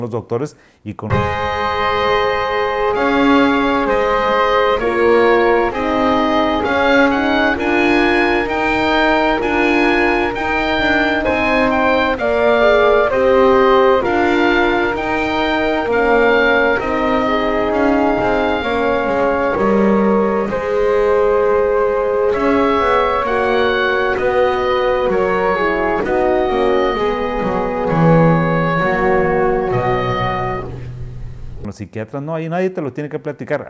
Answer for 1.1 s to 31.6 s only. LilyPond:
<<
  \new Staff \with { instrumentName = "oboe" } { \time 4/4 \tempo 4 = 65 dis''2 f''4 dis''4 | cis''4 dis''4 f''8 fis''8 gis''4 | g''4 gis''4 g''4 gis''8 g''8 | f''4 dis''4 f''4 g''4 |
f''4 dis''4 f''2 | dis''2. e''4 | fis''4 dis''4 cis''4 dis''4~ | dis''4 cis''2 dis''4 | }
  \new Staff \with { instrumentName = "flute" } { \time 4/4 c''2 cis''4 c''4 | ais'4 gis'2 ais'4~ | ais'2. c''4 | d''4 c''4 ais'2~ |
ais'4. gis'4. cis''4~ | cis''4 c''2 cis''4~ | cis''4 b'4 ais'8 gis'8 fis'4 | gis'2 fis'2 | }
  \new Staff \with { instrumentName = "horn" } { \time 4/4 gis'1 | f'4 dis'4 cis'8 dis'8 f'4 | dis'4 f'4 dis'2 | ais'8 gis'8 g'4 f'4 dis'4 |
cis'4 dis'2 cis'4 | ais'4 gis'2. | fis'2~ fis'8 e'8 dis'8 cis'8 | b2 ais4 fis4 | }
  \new Staff \with { instrumentName = "double bass" } { \time 4/4 gis2 cis'4 gis4 | ais4 c'4 cis'4 d'4 | dis'4 d'4 dis'8 d'8 c'4 | ais4 c'4 d'4 dis'4 |
ais4 c'4 cis'8 c'8 ais8 gis8 | g4 gis2 cis'8 b8 | ais4 b4 fis4 b8 ais8 | gis8 fis8 e4 fis4 b,4 | }
>>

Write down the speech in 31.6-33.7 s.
los psiquiatras, no, ahí nadie te lo tiene que platicar.